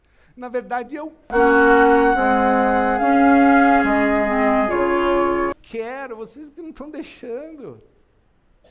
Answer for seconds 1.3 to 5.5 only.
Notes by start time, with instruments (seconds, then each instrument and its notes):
1.30 bassoon A#3, clarinet C#4, oboe F#4, flute F#5
2.14 clarinet G#3, bassoon C4, oboe G#4
2.98 clarinet C#4, bassoon C#4, flute F5
3.83 bassoon G#3, flute D#5
4.26 clarinet C4
4.68 bassoon C#3, clarinet F4, flute C#5